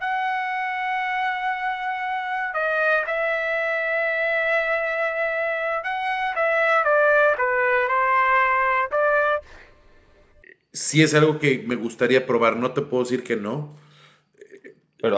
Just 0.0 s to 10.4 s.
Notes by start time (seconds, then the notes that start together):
0.00 F#5
2.54 D#5
3.06 E5
5.83 F#5
6.35 E5
6.84 D5
7.37 B4
7.88 C5
8.91 D5